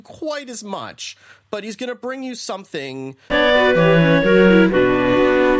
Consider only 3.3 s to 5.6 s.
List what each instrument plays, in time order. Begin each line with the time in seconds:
3.30 cello B3, viola D4, clarinet C#5 D5
3.55 viola F#4, clarinet B4
3.75 cello E3, viola G4, clarinet C#5
4.01 viola C#4
4.22 cello F#3, viola F#4, clarinet A#4
4.49 viola E4
4.70 cello B2, viola D4, clarinet F#4 B4
5.17 cello B3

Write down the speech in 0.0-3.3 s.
quite as much but he's going to bring you something